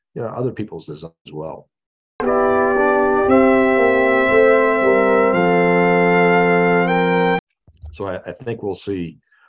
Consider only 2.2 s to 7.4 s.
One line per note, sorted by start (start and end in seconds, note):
2.20 3.23 B3
2.20 2.75 E4
2.20 4.27 G4
2.20 3.29 D5
2.77 3.26 D4
3.26 7.39 C4
3.26 3.76 C4
3.26 5.33 E5
3.76 4.28 A#3
4.27 4.81 A3
4.27 4.79 C5
4.81 5.32 G3
4.81 5.34 A#4
5.32 7.39 F3
5.32 6.87 A4
5.32 6.87 F5
6.87 7.38 A#4
6.87 7.39 G5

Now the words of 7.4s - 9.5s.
So I, I think we'll see